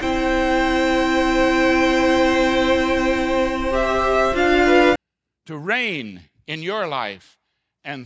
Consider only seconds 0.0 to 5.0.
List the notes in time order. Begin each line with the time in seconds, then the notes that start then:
0.00 C4 E4 C5 G5
3.71 G4 E5
4.33 D4 F4 F5
4.66 B4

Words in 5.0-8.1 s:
to reign in your life and